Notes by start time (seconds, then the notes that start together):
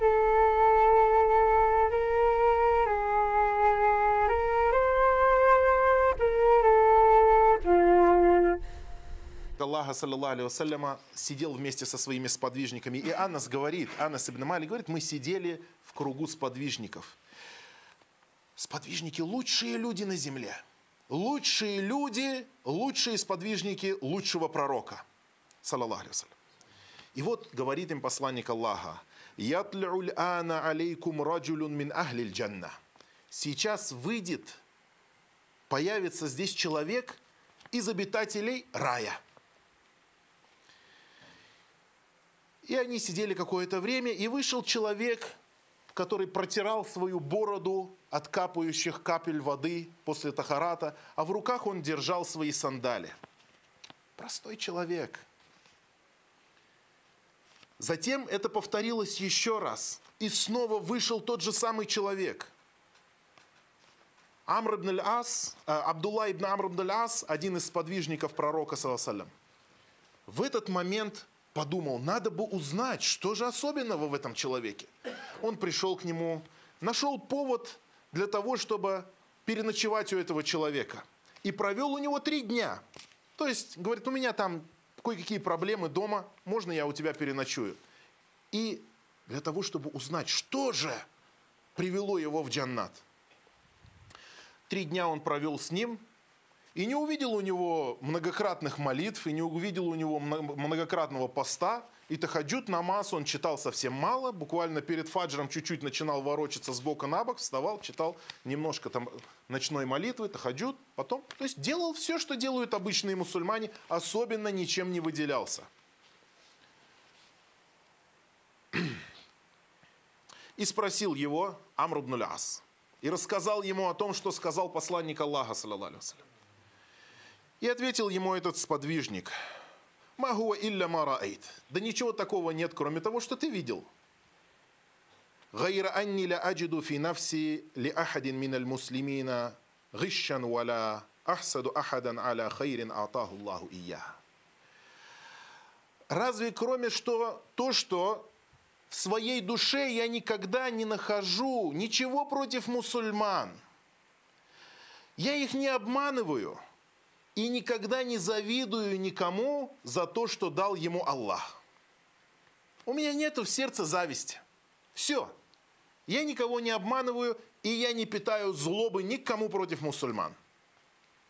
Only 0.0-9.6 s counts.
0.00 A4
1.90 A#4
2.86 G#4
4.28 A#4
4.71 C5
6.19 A#4
6.62 A4
7.64 F4